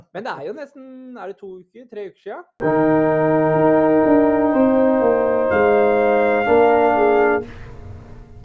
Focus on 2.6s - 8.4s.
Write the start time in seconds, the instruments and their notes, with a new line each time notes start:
2.60 tuba D#3, trombone D#4, horn A#4, trumpet G5
3.54 tuba D#4
4.05 tuba D4
4.52 tuba C4, horn C5
5.00 tuba A#3
5.50 tuba G#3, trumpet F5
6.45 tuba A#3, trombone D4, horn A#4
6.96 horn G#4